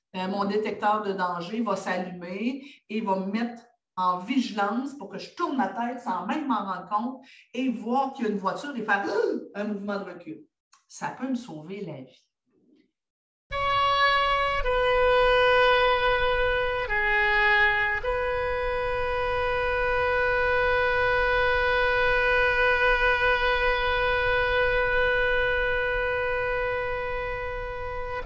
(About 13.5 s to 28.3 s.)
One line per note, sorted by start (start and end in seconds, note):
13.51 14.64 C#5
14.64 16.88 B4
16.88 18.01 G#4
18.03 28.22 B4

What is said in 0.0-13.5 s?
Euh, mon détecteur de danger va s'allumer et va me mettre en vigilance pour que je tourne ma tête sans même m'en rendre compte et voir qu'il y a une voiture et faire un mouvement de recul. Ça peut me sauver la vie.